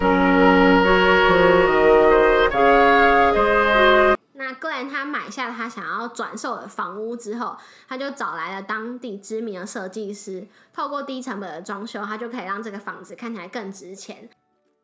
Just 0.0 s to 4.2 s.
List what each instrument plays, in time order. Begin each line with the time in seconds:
0.00 bassoon F#3, clarinet C#4, oboe A#4, flute A#4
0.83 clarinet F#4, flute C#5
1.28 bassoon F3
1.66 bassoon D#3, flute D#5
2.10 oboe C5
2.49 bassoon C#3, clarinet G#4, oboe C#5, flute F5
3.32 bassoon G#3, oboe C5, flute D#5
3.74 clarinet F#4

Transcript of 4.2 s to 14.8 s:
那格兰他买下他想要转售的房屋之后，他就找来了当地知名的设计师，透过低成本的装修，他就可以让这个房子看起来更值钱。